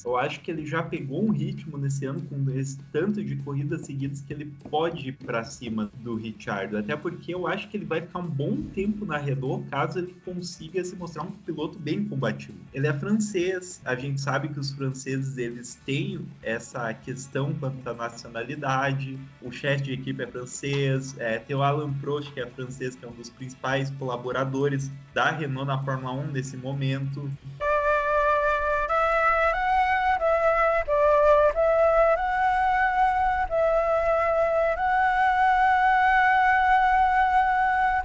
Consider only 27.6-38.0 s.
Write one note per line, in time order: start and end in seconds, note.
27.60 28.88 D5
28.88 29.53 E5
29.53 30.18 F#5
30.18 30.83 E5
30.87 31.52 D5
31.54 32.16 E5
32.16 33.46 F#5
33.49 34.76 E5
34.76 38.02 F#5